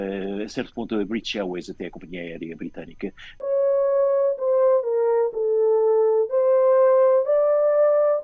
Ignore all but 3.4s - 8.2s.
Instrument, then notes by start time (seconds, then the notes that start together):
horn
3.40 C#5
4.37 C5
4.83 A#4
5.33 A4
6.29 C5
7.25 D5